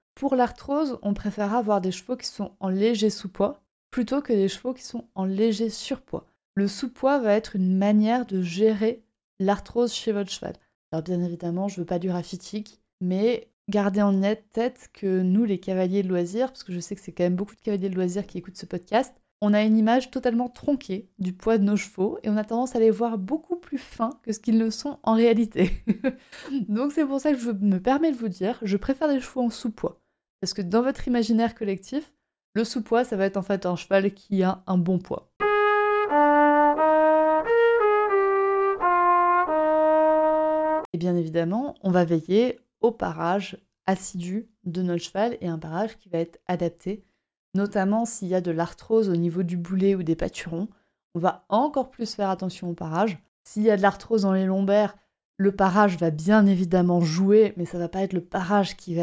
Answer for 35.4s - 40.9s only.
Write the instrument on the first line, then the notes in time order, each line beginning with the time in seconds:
trombone
35.40 G#4
36.09 D4
36.76 D#4
37.45 A#4
37.79 G#4
38.09 G4
38.81 F4
39.47 D#4